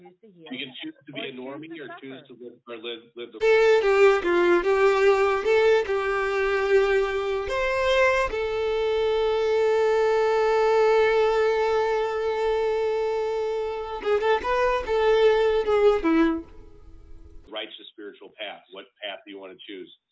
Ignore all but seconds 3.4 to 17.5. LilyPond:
\new Staff \with { instrumentName = "violin" } { \time 4/4 \tempo 4 = 147 a'4 g'4 f'4 g'4~ | g'4 a'4 g'2~ | g'2 c''2 | a'1~ |
a'1~ | a'1~ | a'2 gis'8 a'8 b'4 | a'2 gis'4 e'4 | }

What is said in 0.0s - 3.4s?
choose to heal. You can choose to be a normie or choose to live or live live the